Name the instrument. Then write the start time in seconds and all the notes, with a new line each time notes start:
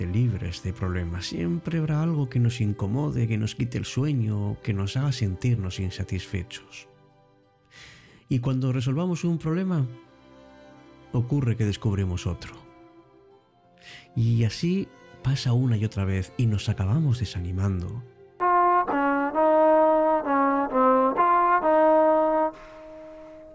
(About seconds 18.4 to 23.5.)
trombone
18.40 F4
18.91 C#4
19.33 D#4
20.24 C#4
20.70 C4
21.17 F4
21.62 D#4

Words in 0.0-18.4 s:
libres de problemas. Siempre habrá algo que nos incomode, que nos quite el sueño, que nos haga sentirnos insatisfechos. Y cuando resolvamos un problema, ocurre que descubrimos otro. Y así pasa una y otra vez y nos acabamos desanimando.